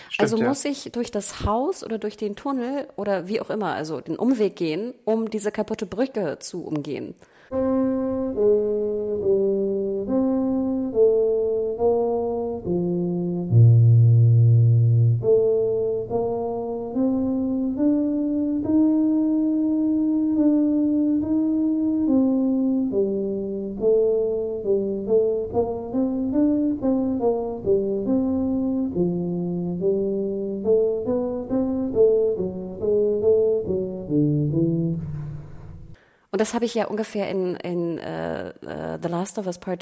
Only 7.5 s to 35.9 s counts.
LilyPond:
\new Staff \with { instrumentName = "tuba" } { \time 4/4 \tempo 4 = 70 c'4 gis4 g4 c'4 | a4 ais4 f4 ais,4~ | ais,4 a4 ais4 c'4 | d'4 dis'2 d'4 |
dis'4 c'4 g4 a4 | g8 a8 ais8 c'8 d'8 c'8 ais8 g8 | c'4 f4 g4 a8 b8 | c'8 a8 fis8 gis8 a8 fis8 d8 e8 | }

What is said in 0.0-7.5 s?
Stimmt, also muss ja. ich durch das Haus oder durch den Tunnel oder wie auch immer, also den Umweg gehen, um diese kaputte Brücke zu umgehen.